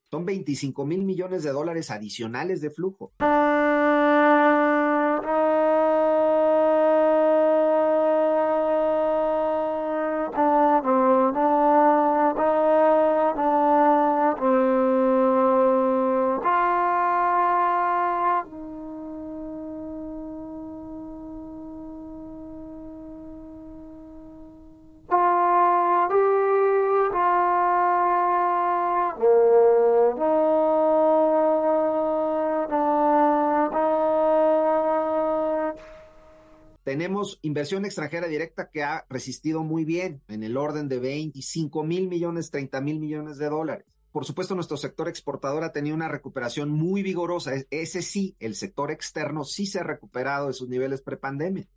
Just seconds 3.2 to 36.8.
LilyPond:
\new Staff \with { instrumentName = "trombone" } { \time 4/4 \tempo 4 = 59 d'2 dis'2~ | dis'2. d'8 c'8 | d'4 dis'4 d'4 c'4~ | c'4 f'2 dis'4~ |
dis'1~ | dis'4. f'4 g'4 f'8~ | f'4. ais4 dis'4.~ | dis'4 d'4 dis'2 | }